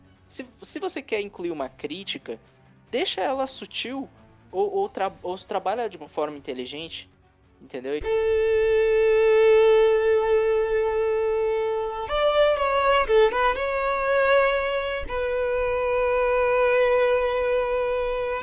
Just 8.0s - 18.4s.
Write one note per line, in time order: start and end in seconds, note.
8.04 12.08 A4
12.08 12.57 D5
12.57 13.06 C#5
13.07 13.31 A4
13.31 13.55 B4
13.55 15.04 C#5
15.08 18.42 B4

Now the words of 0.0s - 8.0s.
Se, se você quer incluir uma crítica, deixa ela sutil ou, ou, tra ou trabalha de uma forma inteligente, entendeu?